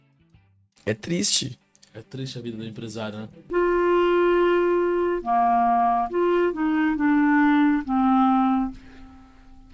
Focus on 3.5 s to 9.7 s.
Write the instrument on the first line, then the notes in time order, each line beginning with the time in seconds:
clarinet
3.50 F4
5.22 A#3
6.09 F4
6.52 D#4
6.95 D4
7.84 C4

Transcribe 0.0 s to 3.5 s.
É triste. É triste a vida do empresário, né?